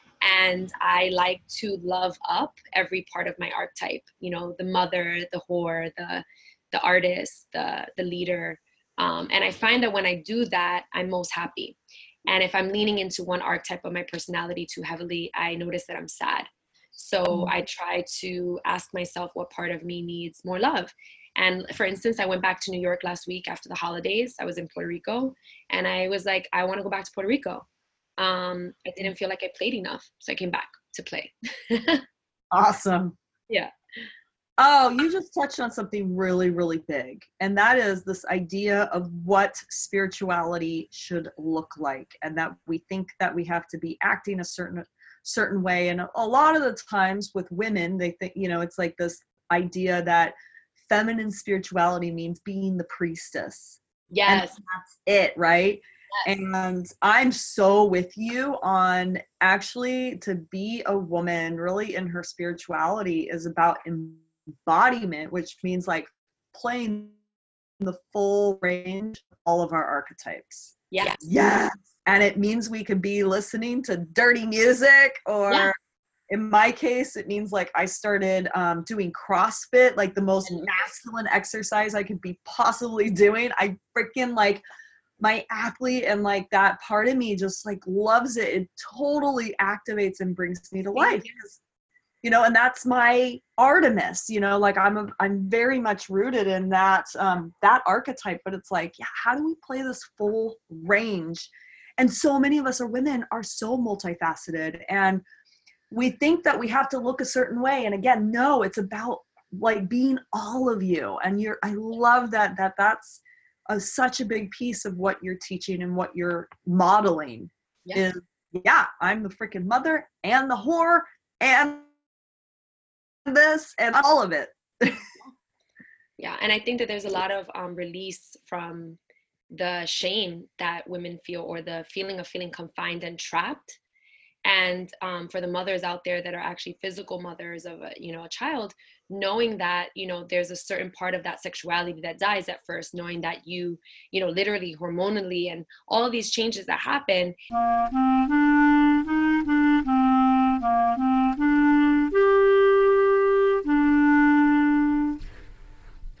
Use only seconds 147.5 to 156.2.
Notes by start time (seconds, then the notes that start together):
147.50 A#3
147.91 C4
148.27 D4
149.04 D#4
149.44 D4
149.84 C4
150.60 A#3
150.96 C4
151.37 D4
152.11 G4
153.64 D4